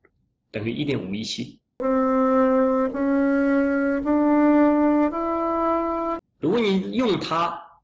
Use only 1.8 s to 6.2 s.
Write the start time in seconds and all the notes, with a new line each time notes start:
1.80 C4
2.93 C#4
4.04 D4
5.11 E4